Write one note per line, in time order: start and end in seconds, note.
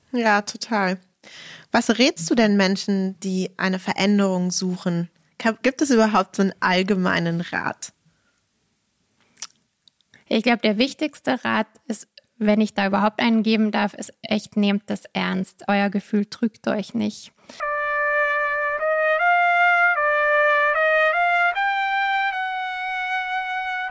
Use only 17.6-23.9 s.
17.60 18.78 D5
18.79 19.18 D#5
19.19 19.95 F5
19.95 20.74 D5
20.74 21.13 D#5
21.13 21.52 F5
21.54 22.32 G5
22.32 23.89 F#5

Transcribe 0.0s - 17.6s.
Ja, total. Was rätst du denn Menschen, die eine Veränderung suchen? Gibt es überhaupt so einen allgemeinen Rat? Ich glaube, der wichtigste Rat ist, wenn ich da überhaupt einen geben darf, ist echt, nehmt das ernst. Euer Gefühl trügt euch nicht.